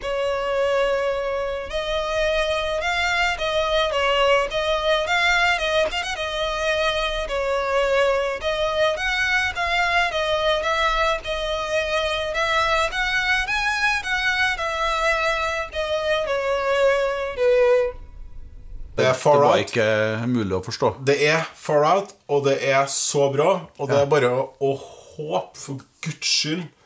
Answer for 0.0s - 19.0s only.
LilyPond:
\new Staff \with { instrumentName = "violin" } { \time 4/4 \tempo 4 = 107 cis''2. dis''4~ | dis''4 f''4 dis''4 cis''4 | dis''4 f''4 dis''8 f''16 fis''16 dis''4~ | dis''4 cis''2 dis''4 |
fis''4 f''4 dis''4 e''4 | dis''2 e''4 fis''4 | gis''4 fis''4 e''2 | dis''4 cis''2 b'4 | }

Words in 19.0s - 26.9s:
Det er far det var out. ikke mulig å forstå. Det er far out, og det er så bra. Og det er bare å, å håpe, for guds skyld,